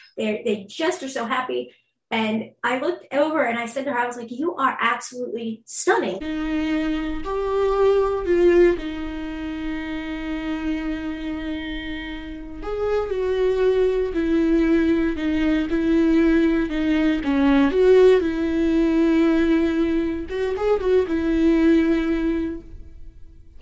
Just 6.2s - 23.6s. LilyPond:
\new Staff \with { instrumentName = "viola" } { \time 4/4 \tempo 4 = 117 dis'2 g'2 | f'4 dis'2.~ | dis'1~ | dis'8 gis'4 fis'2 e'8~ |
e'4. dis'4 e'4.~ | e'8 dis'4 cis'4 fis'4 e'8~ | e'2.~ e'8 fis'8 | gis'8 fis'8 e'2. | }